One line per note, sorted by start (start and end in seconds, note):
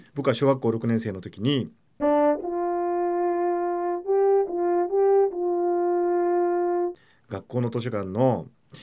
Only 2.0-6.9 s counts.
2.00 2.40 D4
2.42 4.04 F4
4.04 4.46 G4
4.48 4.89 F4
4.89 5.30 G4
5.31 6.95 F4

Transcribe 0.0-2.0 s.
僕は小学校6年生の時に